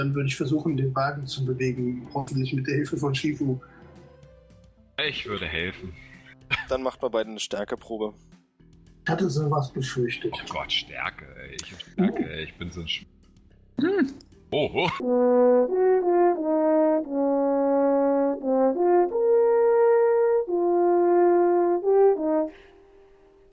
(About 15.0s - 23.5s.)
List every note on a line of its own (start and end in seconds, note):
15.00 15.68 B3
15.68 16.01 F#4
16.01 16.35 F4
16.35 17.03 D#4
17.03 18.40 C#4
18.40 18.74 C4
18.74 19.08 F4
19.11 20.47 A#4
20.47 21.82 F4
21.82 22.16 G4
22.16 22.50 D#4